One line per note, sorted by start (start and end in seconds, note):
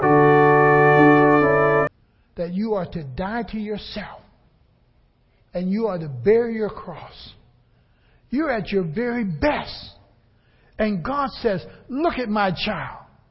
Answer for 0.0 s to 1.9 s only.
0.00 0.96 D3
0.00 1.41 F#4
0.00 1.87 A4
0.00 1.87 D5
0.96 1.40 D4
1.40 1.87 C#4
1.40 1.87 E4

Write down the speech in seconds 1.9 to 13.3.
that you are to die to yourself and you are to bear your cross. You're at your very best. And God says, Look at my child.